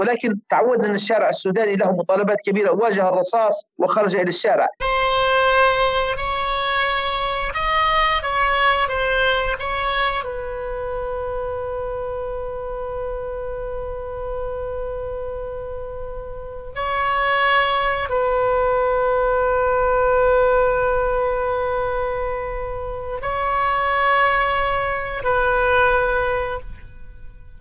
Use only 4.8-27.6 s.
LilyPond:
\new Staff \with { instrumentName = "oboe" } { \time 4/4 \tempo 4 = 88 c''2 cis''2 | dis''4 cis''4 c''4 cis''4 | b'1~ | b'1~ |
b'4. cis''2 b'8~ | b'1~ | b'2. cis''4~ | cis''2 b'2 | }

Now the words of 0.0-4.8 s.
ولكن تعودنا الشارع السوداني له مطالبات كبيرة واجه الرصاص وخرج إلى الشارع.